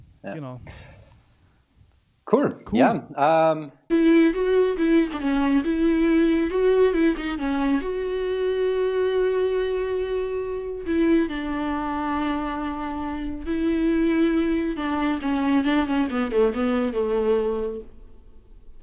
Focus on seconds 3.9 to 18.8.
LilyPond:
\new Staff \with { instrumentName = "viola" } { \time 4/4 \tempo 4 = 138 e'4 fis'4 e'8. d'16 cis'4 | e'2 fis'4 e'8 dis'8 | cis'4 fis'2.~ | fis'1 |
e'4 d'2.~ | d'2 e'2~ | e'4 d'4 cis'4 d'8 cis'8 | b8 a8 b4 a2 | }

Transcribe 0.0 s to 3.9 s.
Ja. Genau. Cool. cool. Ja, ähm,